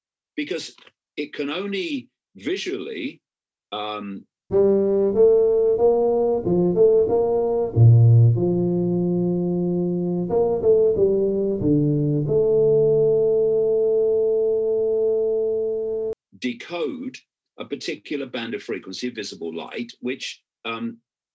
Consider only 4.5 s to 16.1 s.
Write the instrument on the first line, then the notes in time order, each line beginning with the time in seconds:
tuba
4.50 G3
5.14 A3
5.78 A#3
6.45 F3
6.74 A3
7.08 A#3
7.75 A#2
8.35 F3
10.29 A#3
10.61 A3
10.95 G3
11.61 D3
12.27 A3